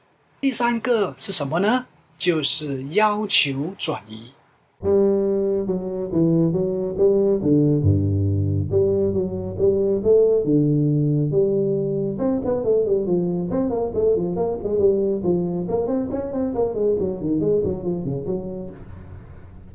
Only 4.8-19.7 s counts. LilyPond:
\new Staff \with { instrumentName = "tuba" } { \time 4/4 \tempo 4 = 138 g2 fis4 e4 | fis4 g4 d4 g,4~ | g,4 g4 fis4 g4 | a4 d2 g4~ |
g4 c'8 b8 a8 g8 f4 | c'8 ais8 a8 f8 ais8 gis8 g4 | f4 ais8 c'8 cis'8 c'8 ais8 gis8 | fis8 dis8 gis8 fis8 f8 cis8 fis4 | }